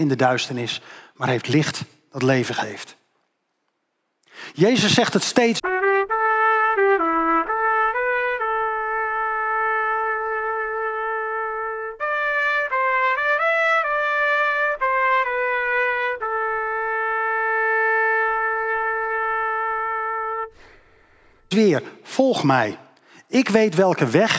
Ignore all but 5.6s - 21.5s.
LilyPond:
\new Staff \with { instrumentName = "trumpet" } { \time 4/4 \tempo 4 = 129 fis'8 g'8 a'4. g'8 e'4 | a'4 b'4 a'2~ | a'1~ | a'4.~ a'16 d''4. c''8.~ |
c''16 d''8 e''4 d''2 c''16~ | c''8. b'2 a'4~ a'16~ | a'1~ | a'1 | }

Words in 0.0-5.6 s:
in de duisternis, maar heeft licht dat leven geeft. Jezus zegt het steeds